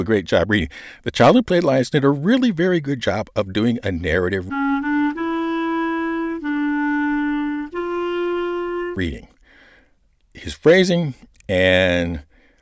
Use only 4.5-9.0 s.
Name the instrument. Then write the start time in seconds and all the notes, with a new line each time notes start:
clarinet
4.50 C#4
4.81 D4
5.14 E4
6.40 D4
7.72 F4